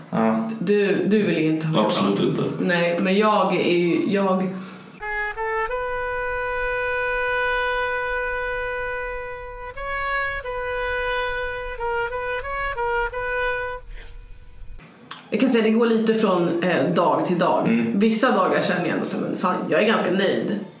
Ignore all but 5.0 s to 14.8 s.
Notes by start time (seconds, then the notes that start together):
5.00 G#4
5.36 A4
5.69 B4
9.75 C#5
10.43 B4
11.78 A#4
12.10 B4
12.42 C#5
12.75 A#4
13.12 B4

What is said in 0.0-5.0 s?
Ja. Du, du vill ju inte ha mer Absolut barn. inte. Nej, men jag är ju, jag